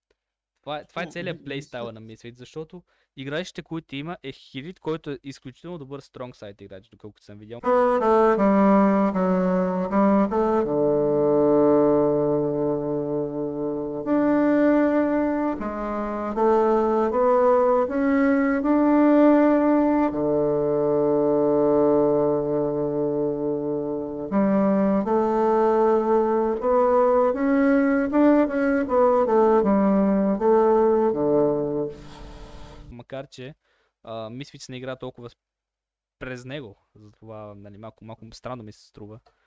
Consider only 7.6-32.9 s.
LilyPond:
\new Staff \with { instrumentName = "bassoon" } { \time 4/4 \tempo 4 = 79 b8 a8 g4 fis4 g8 a8 | d1~ | d8 d'2 gis4 a8~ | a8 b4 cis'4 d'4.~ |
d'8 d2.~ d8~ | d2 g4 a4~ | a4 b4 cis'4 d'8 cis'8 | b8 a8 g4 a4 d4 | }